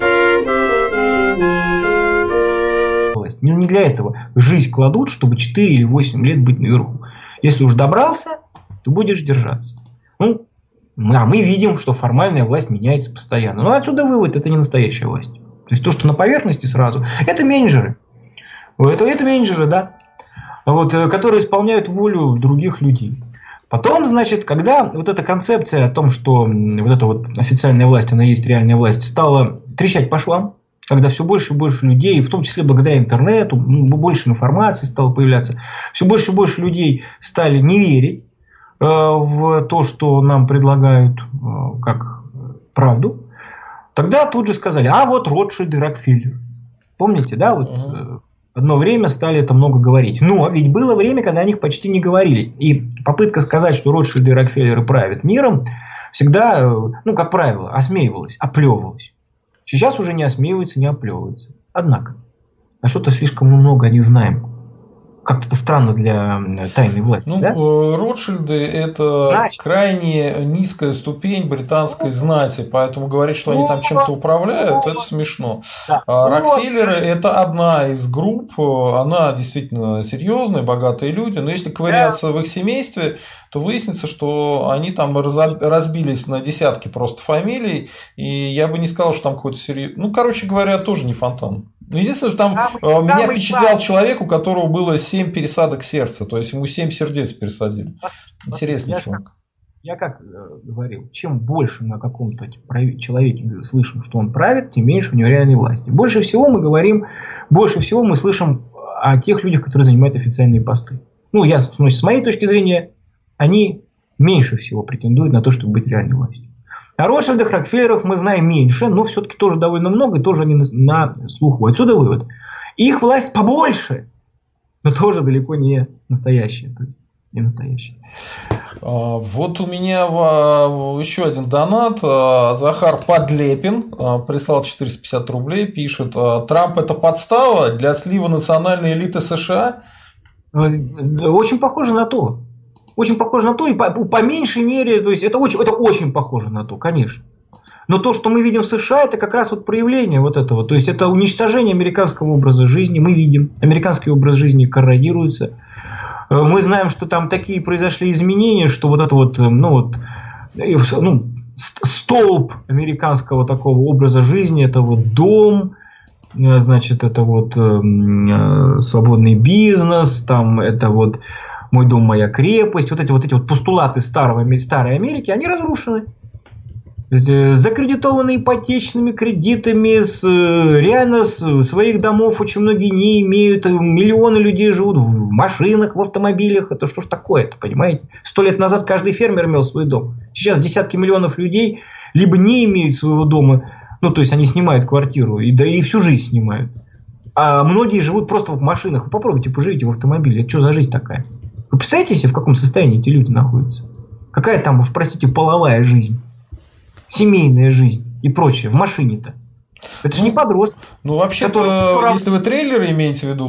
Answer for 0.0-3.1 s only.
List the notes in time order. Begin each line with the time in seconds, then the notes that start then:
0.00 C#4 F4 A#4 F5
0.44 C4 G4 C5 E5
0.68 A#3
0.90 G#3 C4 F5
1.14 G3
1.36 F3 F4 G#5
1.81 G#3 F5
2.28 A#3 A#4 D5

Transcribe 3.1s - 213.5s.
власть. Не, не для этого жизнь кладут, чтобы 4 или 8 лет быть наверху. Если уж добрался, то будешь держаться. Ну, а мы видим, что формальная власть меняется постоянно. Но ну, отсюда вывод, это не настоящая власть. То есть то, что на поверхности сразу, это менеджеры. Это, это менеджеры, да. Вот, э, которые исполняют волю других людей. Потом, значит, когда вот эта концепция о том, что вот эта вот официальная власть, она есть реальная власть, стала трещать по швам, когда все больше и больше людей, в том числе благодаря интернету, больше информации стало появляться, все больше и больше людей стали не верить э, в то, что нам предлагают э, как правду, Тогда тут же сказали, а вот Ротшильд и Рокфеллер. Помните, да, вот uh одно время стали это много говорить. Но ведь было время, когда о них почти не говорили. И попытка сказать, что Ротшильды и Рокфеллеры правят миром, всегда, э, ну, как правило, осмеивалась, оплевывалась. Сейчас уже не осмеивается, не оплевывается. Однако, а что-то слишком много о них знаем как-то странно для тайной власти. Ну, да? Э, Ротшильды это Значит. крайне низкая ступень британской знати, поэтому говорить, что они там чем-то управляют, это смешно. Да. А Рокфеллеры это одна из групп, она действительно серьезная, богатые люди, но если ковыряться да. в их семействе, то выяснится, что они там разбились на десятки просто фамилий, и я бы не сказал, что там какой-то серьезный... Ну, короче говоря, тоже не фонтан. Ну, единственное, что там самый, э, меня самый впечатлял человек, у которого было 7 пересадок сердца, то есть ему 7 сердец пересадили. Интересный я я как э, говорил, чем больше на каком-то человеке слышим, что он правит, тем меньше у него реальной власти. Больше всего мы говорим, больше всего мы слышим о тех людях, которые занимают официальные посты. Ну, я, с моей точки зрения, они меньше всего претендуют на то, чтобы быть реальной властью. О Ротшильдах, Рокфеллерах мы знаем меньше, но все-таки тоже довольно много, и тоже они на, на слуху. Отсюда вывод. Их власть побольше, но тоже далеко не настоящая. То есть не настоящая. А, вот у меня еще один донат. А, Захар Подлепин а, прислал 450 рублей, пишет, Трамп это подстава для слива национальной элиты США? Очень похоже на то. Очень похоже на то, и по, по меньшей мере, то есть это очень, это очень похоже на то, конечно. Но то, что мы видим в США, это как раз вот проявление вот этого. То есть это уничтожение американского образа жизни. Мы видим, американский образ жизни корродируется. Э, мы знаем, что там такие произошли изменения, что вот это вот, э, ну вот, э, ну, столб американского такого образа жизни, это вот дом, значит, это вот э, свободный бизнес, там это вот мой дом, моя крепость, вот эти вот эти вот постулаты старого, старой Америки, они разрушены. Э, закредитованы ипотечными кредитами, с, э, реально с своих домов очень многие не имеют, миллионы людей живут в машинах, в автомобилях, это что ж такое-то, понимаете? Сто лет назад каждый фермер имел свой дом, сейчас десятки миллионов людей либо не имеют своего дома, ну то есть они снимают квартиру, и, да и всю жизнь снимают, а многие живут просто в машинах, попробуйте поживите в автомобиле, это что за жизнь такая? Вы представляете себе, в каком состоянии эти люди находятся? Какая там, уж простите, половая жизнь, семейная жизнь и прочее в машине-то? Это же не подросток. Ну, вообще-то, если вы трейлеры имеете в виду,